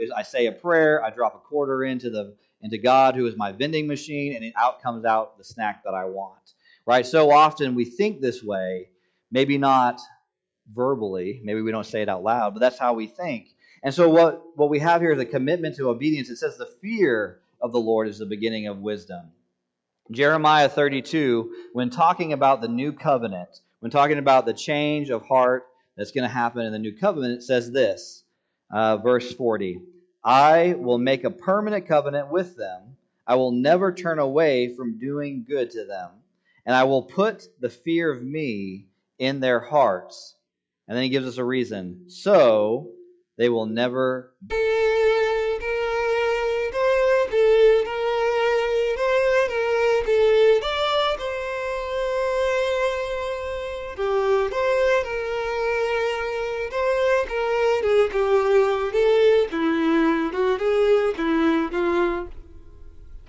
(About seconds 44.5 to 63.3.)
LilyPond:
\new Staff \with { instrumentName = "violin" } { \time 4/4 \tempo 4 = 108 a'2 ais'2 | c''4 a'4 ais'2 | c''4 ais'4 a'4 d''4 | c''1~ |
c''4 g'4 c''4 ais'4~ | ais'2 c''4 ais'4 | gis'8 g'4. a'4 e'4~ | e'8 fis'8 gis'4 e'4 f'4 | }